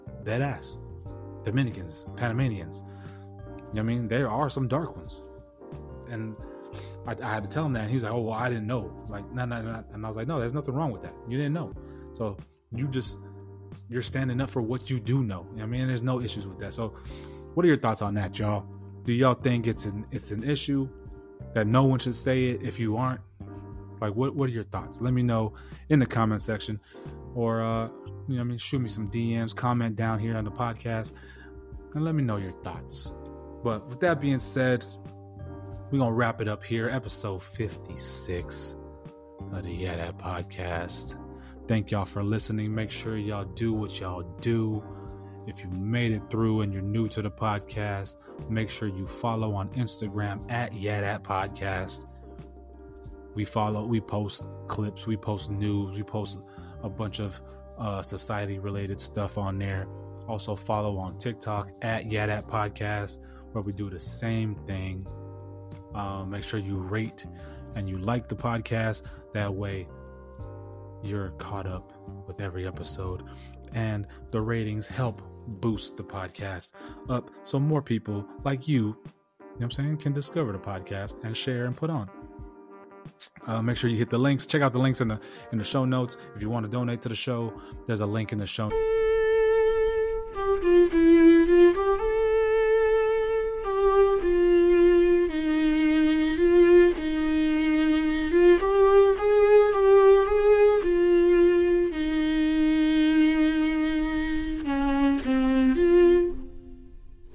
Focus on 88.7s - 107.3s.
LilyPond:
\new Staff \with { instrumentName = "viola" } { \time 4/4 \tempo 4 = 109 a'2. g'8 f'8 | e'4 f'8 g'8 a'2~ | a'4 g'4 f'2 | dis'2 f'4 dis'4~ |
dis'4. f'8 g'4 gis'4 | g'4 gis'4 f'2 | dis'1~ | dis'4 cis'4 c'4 f'4 | }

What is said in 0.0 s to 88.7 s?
dead ass. Dominicans, Panamanians. I mean? There are some dark ones. And I, I, had to tell him that. And he's like, oh, well, I didn't know. Like, no, no, no. And I was like, no, there's nothing wrong with that. You didn't know. So you just, you're standing up for what you do know I mean, there's no issues with that. So what are your thoughts on that, y'all? Do y'all think it's an, it's an issue that no one should say it if you aren't? Like, what, what are your thoughts? Let me know in the comment section or, uh, you know, I mean, shoot me some DMs, comment down here on the podcast, and let me know your thoughts. But with that being said, we're gonna wrap it up here, episode 56 of the Yeah Dat podcast. Thank y'all for listening. Make sure y'all do what y'all do. If you made it through and you're new to the podcast, make sure you follow on Instagram at Yeah Dat Podcast. We follow, we post clips, we post news, we post a bunch of uh, society related stuff on there. Also follow on TikTok at Yeah Dat Podcast, where we do the same thing. Uh, make sure you rate and you like the podcast. That way, you're caught up with every episode, and the ratings help boost the podcast up so more people like you, you know what I'm saying, can discover the podcast and share and put on. Uh, make sure you hit the links. Check out the links in the in the show notes. If you want to donate to the show, there's a link in the show